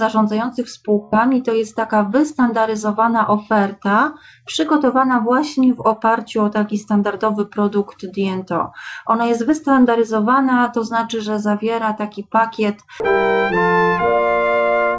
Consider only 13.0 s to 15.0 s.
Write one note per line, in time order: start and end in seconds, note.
13.00 13.49 G3
13.00 13.53 E4
13.00 13.49 A#4
13.00 13.52 G5
13.49 13.98 F3
13.49 14.98 F4
13.49 13.98 A4
13.49 13.98 A5
13.98 14.98 A#3
13.98 14.98 D5
13.98 14.97 F5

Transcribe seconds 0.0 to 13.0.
zarządzających spółkami to jest taka wystandaryzowana oferta, przygotowana właśnie w oparciu o taki standardowy produkt Diento. Ona jest wystandaryzowana, to znaczy, że zawiera taki pakiet